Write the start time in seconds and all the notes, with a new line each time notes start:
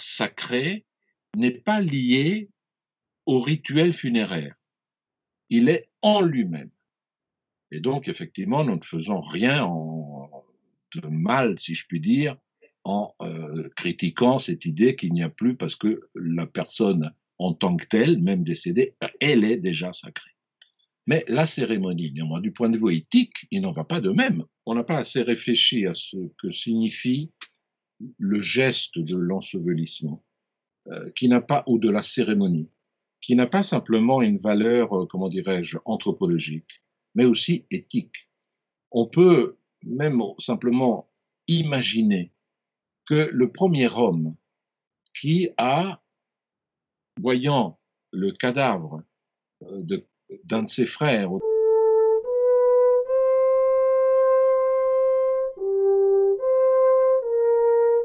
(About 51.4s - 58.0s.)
51.40 A4
52.24 B4
53.05 C5
55.57 G4
56.38 C5
57.22 A#4